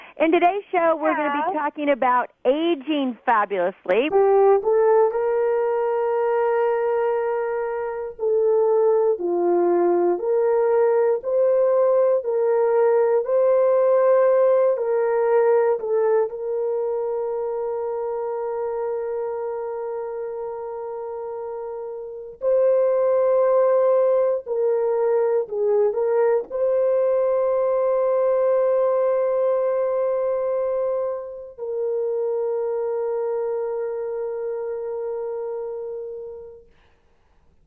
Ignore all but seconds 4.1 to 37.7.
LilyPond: \new Staff \with { instrumentName = "horn" } { \time 4/4 \tempo 4 = 59 g'8 a'8 ais'2. | a'4 f'4 ais'4 c''4 | ais'4 c''4. ais'4 a'8 | ais'1~ |
ais'2 c''2 | ais'4 gis'8 ais'8 c''2~ | c''2. ais'4~ | ais'1 | }